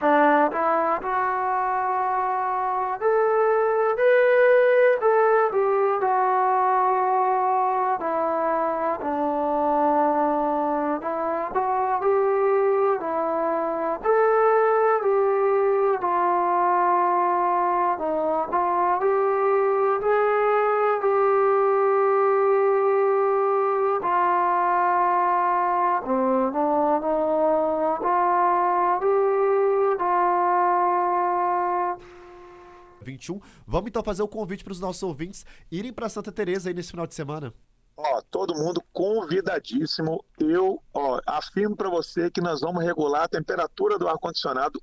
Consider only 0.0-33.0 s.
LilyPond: \new Staff \with { instrumentName = "trombone" } { \time 4/4 \tempo 4 = 60 d'8 e'8 fis'2 a'4 | b'4 a'8 g'8 fis'2 | e'4 d'2 e'8 fis'8 | g'4 e'4 a'4 g'4 |
f'2 dis'8 f'8 g'4 | gis'4 g'2. | f'2 c'8 d'8 dis'4 | f'4 g'4 f'2 | }